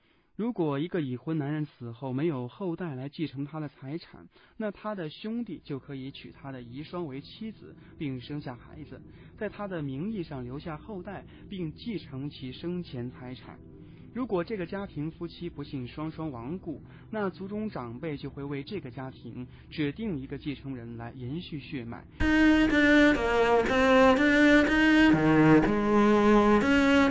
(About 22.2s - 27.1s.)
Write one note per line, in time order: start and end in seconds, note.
22.20 22.69 D#4
22.70 23.15 D4
23.15 23.64 A#3
23.69 24.17 C4
24.17 24.66 D4
24.67 25.13 D#4
25.13 25.62 D#3
25.66 26.61 G#3
26.61 27.10 C#4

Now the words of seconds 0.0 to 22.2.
如果一个已婚男人死后没有后代来继承他的财产，那他的兄弟就可以娶他的遗孀为妻子，并生下孩子，在他的名义上留下后代，并继承其生前财产。如果这个家庭夫妻不幸双双亡故，那族中长辈就会为这个家庭指定一个继承人来延续血脉。